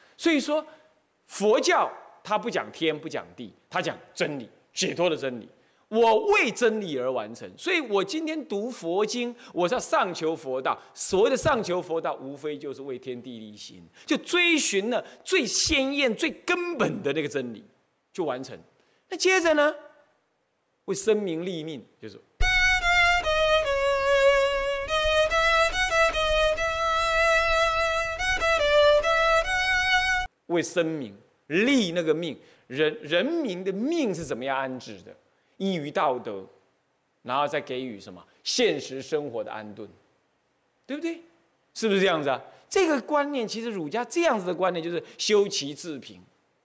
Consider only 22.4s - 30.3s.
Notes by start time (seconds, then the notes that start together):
22.41 F#5
22.81 F5
23.23 D#5
23.64 C#5
24.87 D#5
25.30 E5
25.72 F#5
25.90 E5
26.13 D#5
26.57 E5
28.18 F#5
28.40 E5
28.59 D5
29.03 E5
29.44 F#5